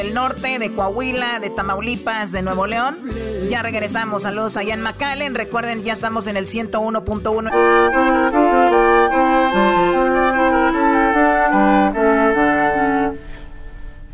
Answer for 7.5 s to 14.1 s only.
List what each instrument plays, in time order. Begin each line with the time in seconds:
7.50 bassoon A#3, clarinet F4, oboe D5, flute G5
7.90 bassoon C4, clarinet E4, oboe C5
8.13 oboe A#4
8.30 bassoon D4, clarinet F4, oboe A4, flute F5
8.50 bassoon C4
8.68 bassoon A#3, oboe D5, flute G5
9.09 bassoon C4, clarinet E4, oboe C5
9.50 bassoon G3, clarinet F4, flute A5
9.74 bassoon F3
9.91 bassoon C4, flute G5
10.14 oboe D5
10.33 clarinet E4, oboe C5
10.51 oboe A#4
10.72 bassoon C#4, oboe A4, flute A5
10.93 flute G5
11.12 bassoon D4, clarinet D4, flute F#5
11.50 bassoon G3, oboe B4, flute G5
11.93 bassoon A3, clarinet C#4, oboe A4, flute E5
12.33 bassoon D3, clarinet D4, flute F#5
12.72 clarinet C#4